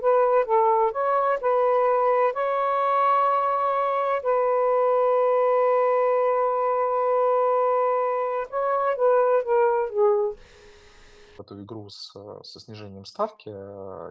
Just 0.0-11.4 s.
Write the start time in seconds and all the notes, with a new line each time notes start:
0.00 B4
0.44 A4
0.91 C#5
1.40 B4
2.33 C#5
4.22 B4
8.49 C#5
8.95 B4
9.42 A#4
9.89 G#4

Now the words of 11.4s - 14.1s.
эту игру с, со снижением ставки а,